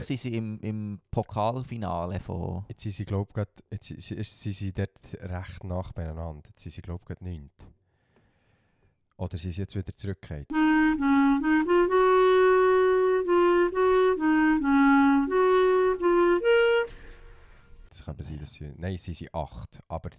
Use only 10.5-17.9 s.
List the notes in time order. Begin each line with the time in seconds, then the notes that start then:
10.50 D#4
10.96 C#4
11.40 D#4
11.65 F4
11.87 F#4
13.24 F4
13.71 F#4
14.16 D#4
14.59 C#4
15.27 F#4
16.00 F4
16.40 A#4